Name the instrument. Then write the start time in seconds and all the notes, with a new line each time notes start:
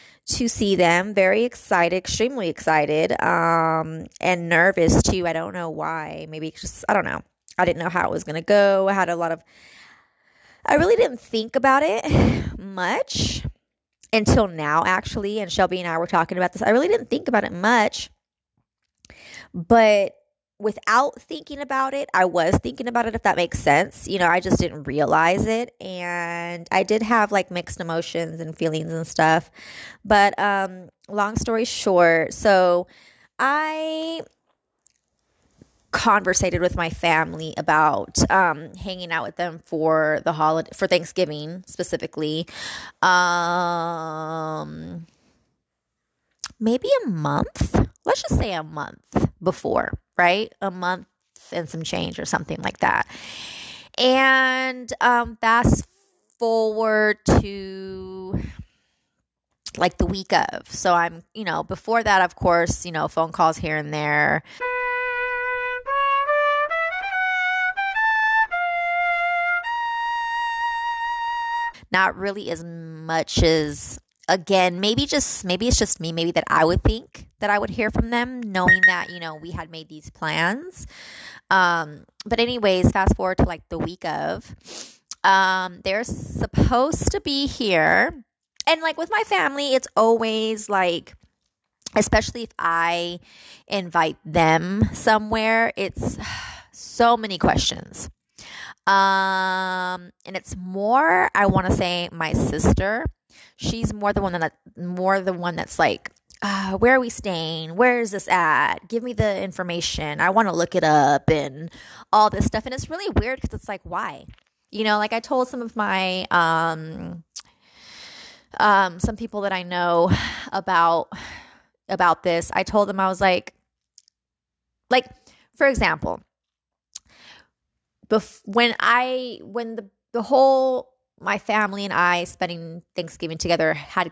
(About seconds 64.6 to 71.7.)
trumpet
64.60 B4
65.85 C#5
66.26 D5
66.69 E5
66.91 F#5
67.02 G5
67.11 F#5
67.76 G5
67.94 A5
68.51 F5
69.63 A#5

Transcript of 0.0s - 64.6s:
to see them very excited extremely excited um and nervous too i don't know why. Maybe just i don't know. I didn't know how it was going to go. I had a lot of I really didn't think about it much until now, actually. And Shelby and I were talking about this. I really didn't think about it much. But without thinking about it, I was thinking about it, if that makes sense. You know, I just didn't realize it. And I did have like mixed emotions and feelings and stuff. But um, long story short, so I conversated with my family about um, hanging out with them for the holiday for Thanksgiving specifically. Um, maybe a month. Let's just say a month before, right? A month and some change or something like that. And um, fast forward to like the week of. So I'm, you know, before that, of course, you know, phone calls here and there,